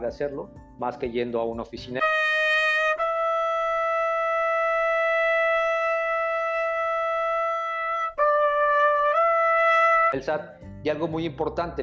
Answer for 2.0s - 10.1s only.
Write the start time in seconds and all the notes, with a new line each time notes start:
2.00 D#5
2.97 E5
8.17 D5
9.13 E5